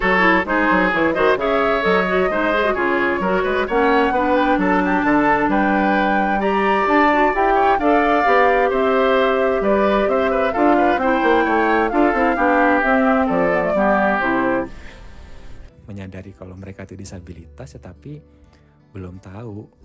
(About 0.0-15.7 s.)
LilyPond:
<<
  \new Staff \with { instrumentName = "flute" } { \time 4/4 \tempo 4 = 131 cis''4 c''4 cis''8 dis''8 e''4 | dis''2 cis''2 | fis''4. g''8 a''2 | g''2 ais''4 a''4 |
g''4 f''2 e''4~ | e''4 d''4 e''4 f''4 | g''2 f''2 | e''4 d''2 c''4 | }
  \new Staff \with { instrumentName = "oboe" } { \time 4/4 a'4 gis'4. c''8 cis''4~ | cis''4 c''4 gis'4 ais'8 b'8 | cis''4 b'4 a'8 g'8 a'4 | b'2 d''2~ |
d''8 cis''8 d''2 c''4~ | c''4 b'4 c''8 b'8 a'8 b'8 | c''4 cis''4 a'4 g'4~ | g'4 a'4 g'2 | }
  \new Staff \with { instrumentName = "clarinet" } { \time 4/4 fis'8 e'8 dis'4 e'8 fis'8 gis'4 | a'8 fis'8 dis'8 gis'16 fis'16 f'4 fis'4 | cis'4 d'2.~ | d'2 g'4. fis'8 |
g'4 a'4 g'2~ | g'2. f'4 | e'2 f'8 e'8 d'4 | c'4. b16 a16 b4 e'4 | }
  \new Staff \with { instrumentName = "bassoon" } { \time 4/4 fis4 gis8 fis8 e8 dis8 cis4 | fis4 gis4 cis4 fis8 gis8 | ais4 b4 fis4 d4 | g2. d'4 |
e'4 d'4 b4 c'4~ | c'4 g4 c'4 d'4 | c'8 ais8 a4 d'8 c'8 b4 | c'4 f4 g4 c4 | }
>>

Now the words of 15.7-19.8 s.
menyadari kalau mereka itu disabilitas tetapi belum tahu